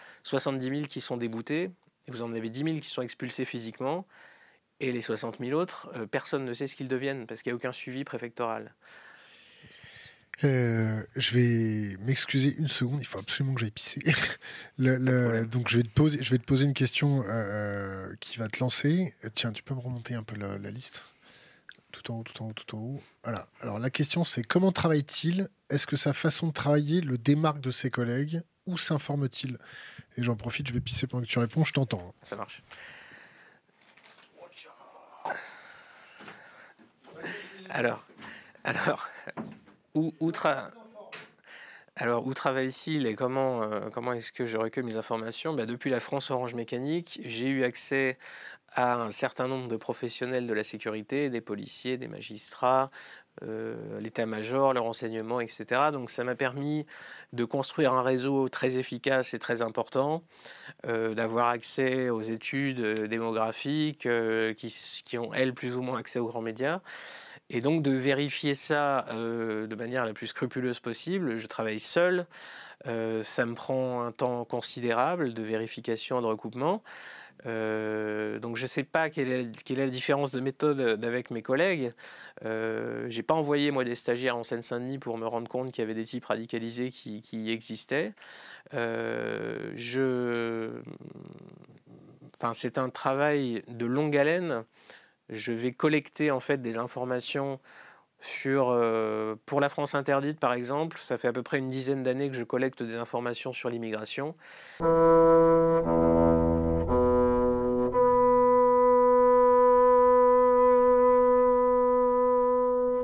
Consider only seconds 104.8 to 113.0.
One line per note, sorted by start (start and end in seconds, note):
104.80 105.82 E3
105.82 106.85 E2
106.86 107.89 B2
107.91 113.04 B3